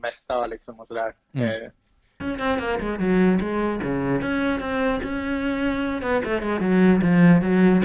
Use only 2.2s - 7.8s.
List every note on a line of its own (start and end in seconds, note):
2.20 2.38 C#4
2.38 2.59 C4
2.59 2.79 A#3
2.80 2.99 G#3
2.99 3.39 F#3
3.40 3.80 G#3
3.82 4.21 C#3
4.21 4.60 C#4
4.60 5.00 C4
5.03 6.02 C#4
6.02 6.22 B3
6.24 6.42 A3
6.42 6.60 G#3
6.60 7.00 F#3
7.01 7.41 F3
7.41 7.81 F#3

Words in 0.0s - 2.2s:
bästa. Liksom, och sådär. Mm. Eh,